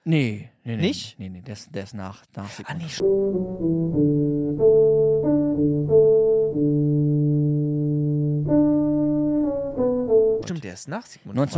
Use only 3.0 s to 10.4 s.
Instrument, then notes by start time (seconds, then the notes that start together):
tuba
3.00 G3
3.32 F#3
3.60 E3
3.93 D3
4.58 A3
5.23 D4
5.54 D3
5.88 A3
6.52 D3
8.48 D4
9.43 C#4
9.77 B3
10.07 A3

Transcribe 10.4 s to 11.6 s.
stimmt, der ist nach Sigmund Freud.